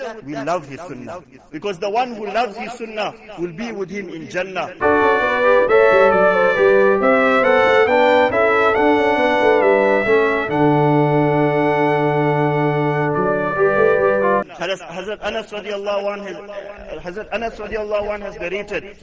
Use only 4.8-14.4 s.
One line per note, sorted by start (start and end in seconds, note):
4.80 5.01 D4
4.80 5.44 F#4
4.80 5.25 A4
4.80 5.68 D5
5.01 5.20 C#4
5.20 5.63 B3
5.26 5.69 B4
5.44 5.66 G4
5.67 5.88 A3
5.67 6.55 A4
5.67 6.12 C#5
5.67 6.11 E5
5.91 6.12 G3
6.11 6.56 F#3
6.11 6.98 D5
6.11 6.33 D5
6.33 6.53 C5
6.53 7.00 G3
6.53 7.42 G4
6.53 6.97 B4
7.00 7.41 C4
7.00 7.87 C5
7.00 7.44 E5
7.41 7.63 B3
7.41 7.86 A4
7.41 7.87 F#5
7.65 7.85 A3
7.85 8.29 B3
7.85 8.30 D4
7.85 8.30 B4
7.85 8.31 G5
8.30 8.73 C#4
8.30 8.73 E4
8.30 9.18 A4
8.30 8.75 E5
8.73 10.04 D4
8.73 8.97 D4
8.73 9.61 F#5
8.97 9.16 C#4
9.16 9.38 B3
9.16 10.06 B4
9.41 9.61 A3
9.61 10.05 G3
9.61 10.49 E5
10.05 10.49 A3
10.05 10.48 C#4
10.05 13.57 A4
10.48 13.11 D3
10.48 13.55 D4
10.48 13.12 F#5
13.14 13.56 F#3
13.14 14.43 D5
13.56 13.76 G3
13.56 14.22 G4
13.56 14.43 B4
13.76 13.97 A3
13.98 14.41 G3
14.22 14.43 F4